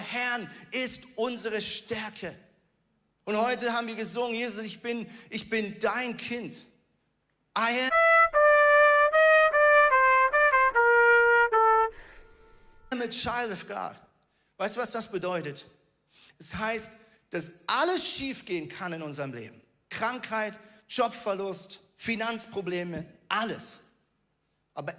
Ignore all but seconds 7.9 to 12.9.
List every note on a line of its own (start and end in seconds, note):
7.90 8.30 E5
8.33 9.11 D5
9.11 9.51 D#5
9.52 9.90 D5
9.90 10.30 C5
10.32 10.51 D5
10.51 10.71 C5
10.74 11.51 A#4
11.51 11.91 A4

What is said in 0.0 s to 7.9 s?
Herrn ist unsere Stärke. Und heute haben wir gesungen, Jesus, ich bin, ich bin dein Kind. I